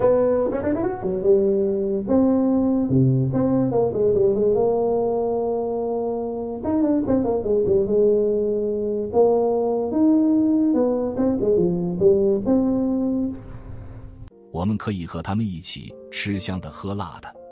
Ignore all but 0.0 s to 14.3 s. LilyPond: \new Staff \with { instrumentName = "tuba" } { \time 4/4 \tempo 4 = 145 b4~ b16 cis'16 d'16 e'16 fis'8 fis8 g4~ | g4 c'2 c4 | c'4 ais8 gis8 g8 gis8 ais4~ | ais1 |
dis'8 d'8 c'8 ais8 gis8 g8 gis4~ | gis2 ais2 | dis'2 b4 c'8 gis8 | f4 g4 c'2 | }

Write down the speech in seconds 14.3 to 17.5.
我们可以和他们一起吃香的喝辣的，